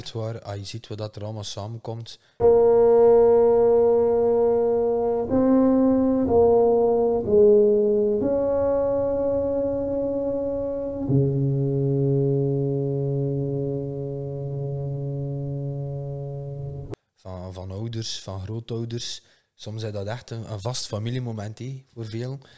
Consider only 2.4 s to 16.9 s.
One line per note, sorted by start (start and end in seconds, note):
2.40 5.28 A#3
5.29 6.26 C4
6.27 7.24 A#3
7.26 8.21 G#3
8.21 11.08 C#4
11.08 16.89 C#3